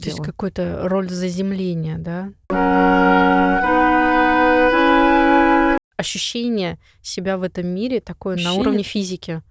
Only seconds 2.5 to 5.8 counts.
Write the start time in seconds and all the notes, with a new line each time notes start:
2.50 F#3 C#4 A#4 F#5
3.62 B3 D#4 B4
4.71 C#4 E4 G#5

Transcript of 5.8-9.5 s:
Ощущение себя в этом мире такое Ощущение... на уровне физики.